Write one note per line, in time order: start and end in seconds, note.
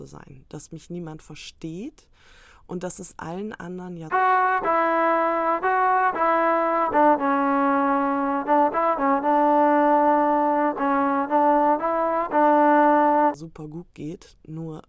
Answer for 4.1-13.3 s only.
4.11 4.62 F#4
4.64 5.62 E4
5.62 6.13 F#4
6.14 6.91 E4
6.92 7.18 D4
7.18 8.46 C#4
8.46 8.71 D4
8.72 8.97 E4
8.97 9.22 C#4
9.22 10.75 D4
10.78 11.28 C#4
11.28 11.79 D4
11.79 12.30 E4
12.31 13.34 D4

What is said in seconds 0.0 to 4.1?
sein, dass mich niemand versteht und dass es allen anderen ja